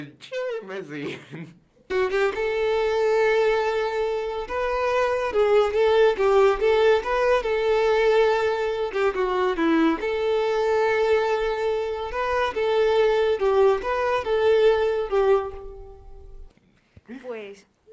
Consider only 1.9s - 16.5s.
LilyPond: \new Staff \with { instrumentName = "violin" } { \time 4/4 \tempo 4 = 141 fis'8 g'8 a'2.~ | a'2 b'2 | gis'4 a'4 g'4 a'4 | b'4 a'2.~ |
a'8 g'8 fis'4 e'4 a'4~ | a'1 | b'4 a'2 g'4 | b'4 a'2 g'4 | }